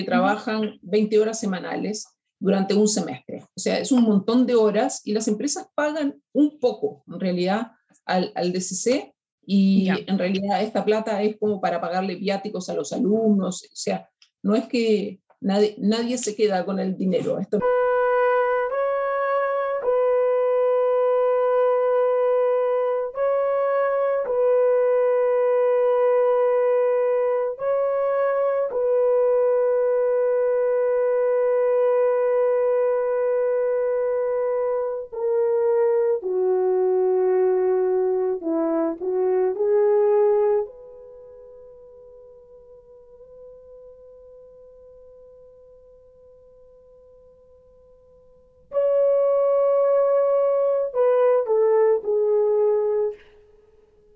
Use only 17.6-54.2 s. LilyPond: \new Staff \with { instrumentName = "horn" } { \time 4/4 \tempo 4 = 54 b'4 cis''4 b'2~ | b'4 cis''4 b'2~ | b'4 cis''4 b'2~ | b'2.~ b'8. ais'16~ |
ais'8. fis'2 e'8 fis'8 gis'16~ | gis'8. b'2.~ b'16~ | b'1 | cis''2 b'8 a'8 gis'4 | }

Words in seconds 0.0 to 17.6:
trabajan 20 horas semanales durante un semestre. O sea, es un montón de horas y las empresas pagan un poco, en realidad, al, al DCC y en realidad esta plata es como para pagarle viáticos a los alumnos. O sea, no es que nadie, nadie se queda con el dinero. Esto